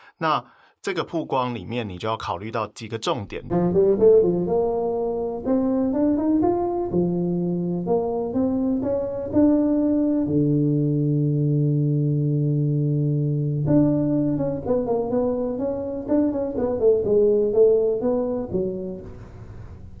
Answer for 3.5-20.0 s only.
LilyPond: \new Staff \with { instrumentName = "tuba" } { \time 4/4 \tempo 4 = 124 f8 g8 a8 f8 ais2 | c'4 d'8 dis'8 f'4 f4~ | f4 ais4 c'4 cis'4 | d'2 d2~ |
d1~ | d4 d'4. cis'8 b8 ais8 | b4 cis'4 d'8 cis'8 b8 a8 | gis4 a4 b4 fis4 | }